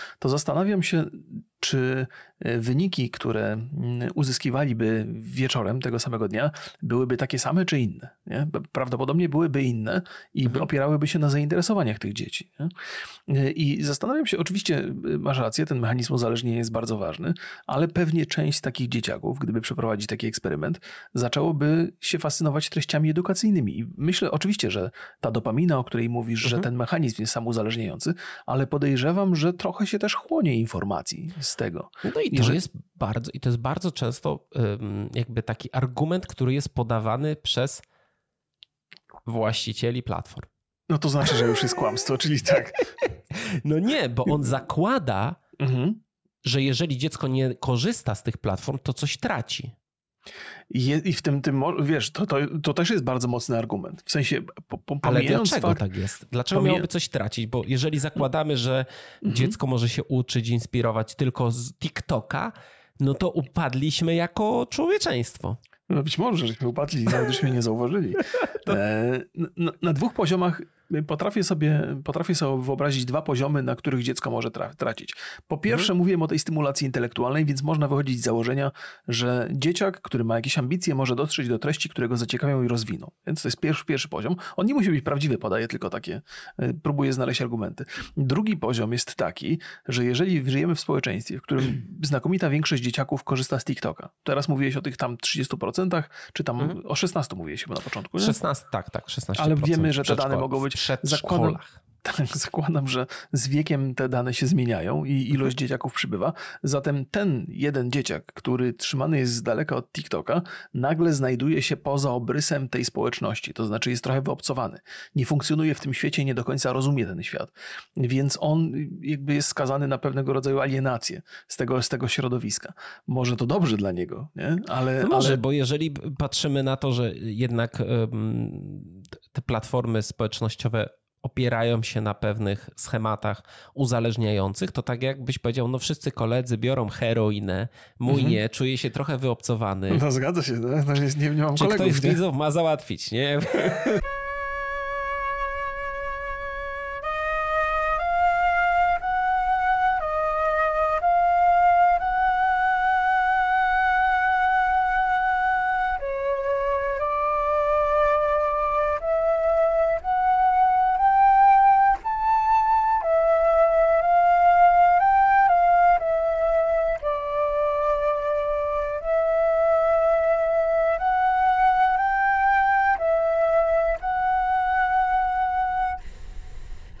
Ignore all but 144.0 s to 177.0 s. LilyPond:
\new Staff \with { instrumentName = "flute" } { \time 4/4 \tempo 4 = 60 cis''2. dis''4 | f''4 fis''4 dis''4 f''4 | fis''1 | cis''4 d''2 e''4 |
fis''4 g''4 a''4 e''4 | f''4 g''8 f''8 e''4 d''4~ | d''4 e''2 fis''4 | g''4 e''4 fis''2 | }